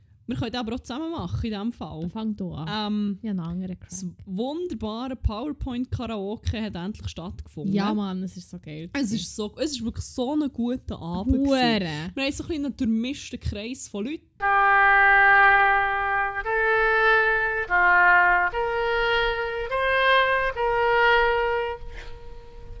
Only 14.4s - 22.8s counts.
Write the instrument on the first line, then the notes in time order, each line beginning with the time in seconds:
oboe
14.40 G4
16.44 A4
17.68 F4
18.52 A#4
19.70 C5
20.55 A#4